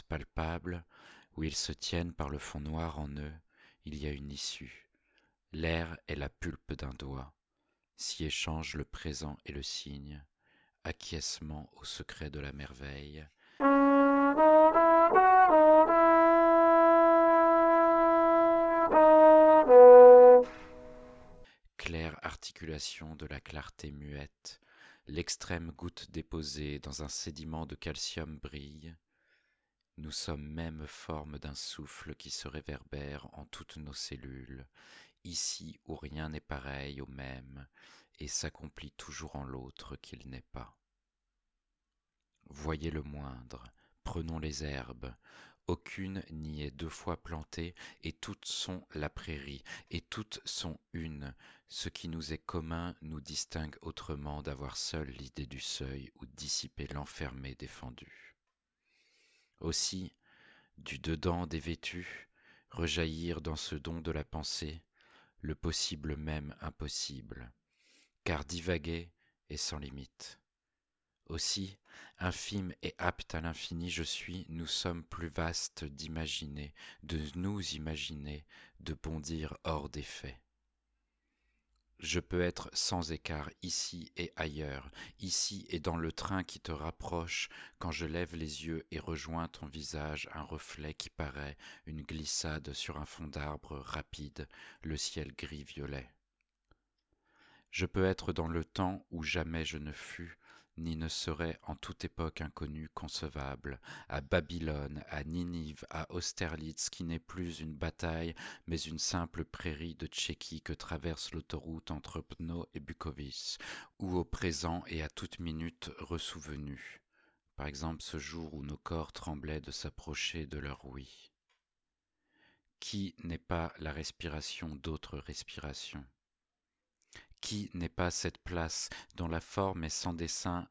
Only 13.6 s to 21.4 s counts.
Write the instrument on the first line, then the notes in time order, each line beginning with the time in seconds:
trombone
13.60 C#4
14.36 D#4
14.73 E4
15.14 F#4
15.49 D#4
15.87 E4
18.92 D#4
19.66 B3